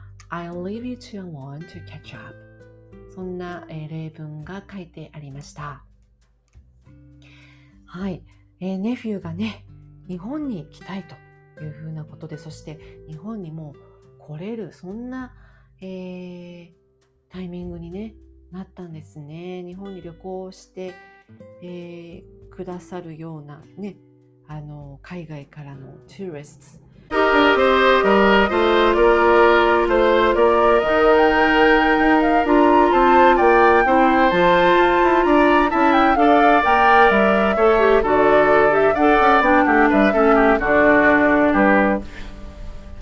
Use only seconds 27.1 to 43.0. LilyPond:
<<
  \new Staff \with { instrumentName = "flute" } { \time 4/4 \tempo 4 = 129 dis''1 | d''2 c''4 d''4 | dis''8. g''2~ g''16 f''8 ais''8~ | ais''8 a''4 g''2 a''8~ |
a''4. ais''4 a''8 g''8 f''8~ | f''8 g''4 e''2 d''8~ | d''4 e''8 fis''4 g''8 fis''8 e''8~ | e''4 d''2 b'4 | }
  \new Staff \with { instrumentName = "oboe" } { \time 4/4 ais'4 c''4 ais'4 c''4 | ais'2 c''4 ais'4~ | ais'1~ | ais'8 c''4 d''4 c''4.~ |
c''4. d''4 e''4 d''8~ | d''2~ d''8 cis''4 a'8~ | a'4. d''4. g'8 b'8 | a'8 g'8 fis'2 g'4 | }
  \new Staff \with { instrumentName = "clarinet" } { \time 4/4 g'2. f'4~ | f'1 | dis'2.~ dis'8 f'8~ | f'2~ f'8 e'4 f'8~ |
f'2~ f'8 e'4 a'8~ | a'8 ais'2 a'8 g'8 fis'8~ | fis'4 g'8 a'4 d'4. | cis'4 d'2. | }
  \new Staff \with { instrumentName = "bassoon" } { \time 4/4 dis'8 d'8 c'4 g4 a4 | ais2 a4 ais4 | dis2~ dis8 dis'4 d'8~ | d'8 c'4 ais4 c'4 f8~ |
f8 f'8 e'8 d'4 cis'4 d'8~ | d'8 ais4 g4 a4 d8~ | d4. d'8 cis'8 b8 a8 g8 | a4 d2 g4 | }
>>